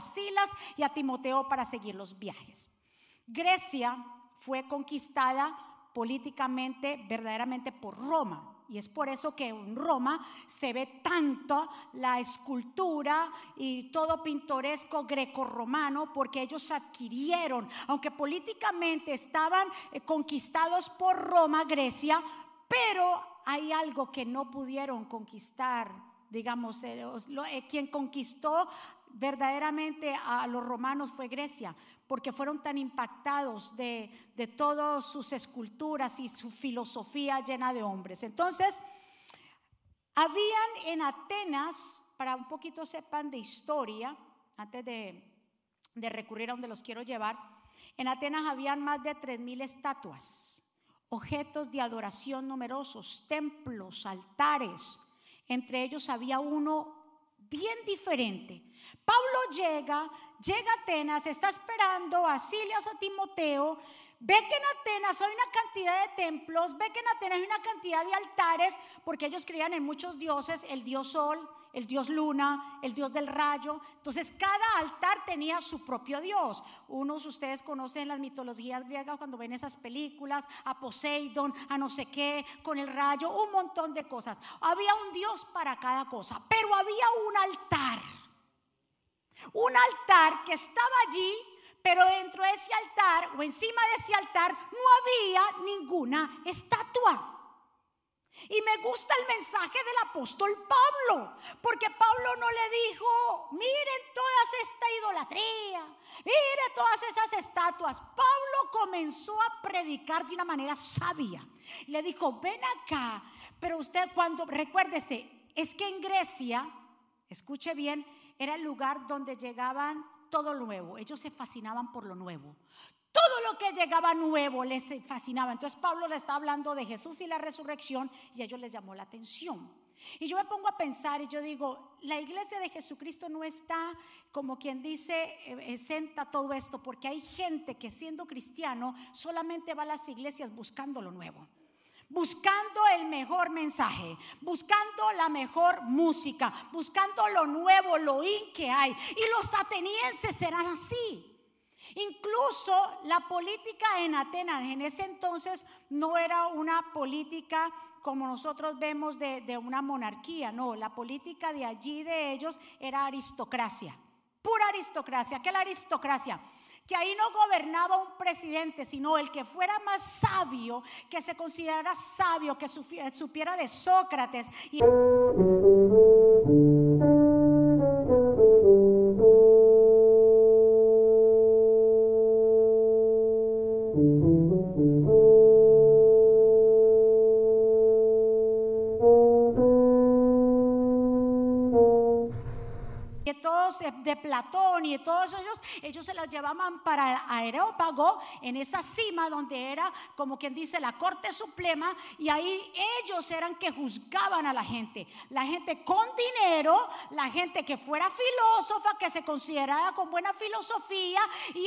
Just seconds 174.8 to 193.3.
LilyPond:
\new Staff \with { instrumentName = "tuba" } { \time 4/4 \tempo 4 = 110 b4 fis8 g8 a4 d4 | d'4. cis'8 b8 a8 g4 | a1~ | a1~ |
a8. d8 e8 fis8 d8 a4~ a16~ | a1~ | a2 ais4 b4~ | b2. ais4 | }